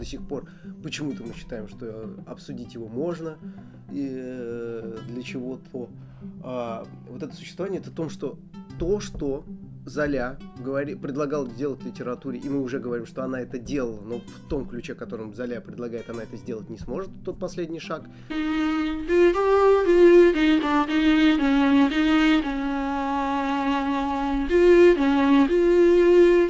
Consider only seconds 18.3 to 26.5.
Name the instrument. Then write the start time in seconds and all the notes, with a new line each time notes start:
viola
18.30 D#4
19.08 F4
19.33 G4
19.85 F4
20.34 D#4
20.61 D4
20.88 D#4
21.38 C#4
21.90 D#4
22.42 C#4
24.49 F4
24.96 C#4
25.48 F4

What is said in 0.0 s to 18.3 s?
до сих пор, почему-то мы считаем, что обсудить его можно, и э, для чего-то. А, вот это существование, это то, что то, что Золя говори, предлагал делать в литературе, и мы уже говорим, что она это делала, но в том ключе, которым Золя предлагает, она это сделать не сможет, тот последний шаг,